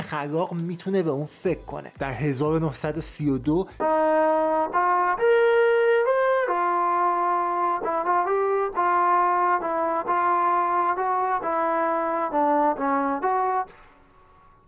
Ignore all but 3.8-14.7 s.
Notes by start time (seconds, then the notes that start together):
3.80 D#4
4.73 F4
5.18 A#4
6.06 C5
6.47 F4
7.84 E4
8.05 F4
8.26 G4
8.75 F4
9.61 E4
10.07 F4
10.96 F#4
11.42 E4
12.31 D4
12.77 C#4
13.22 F#4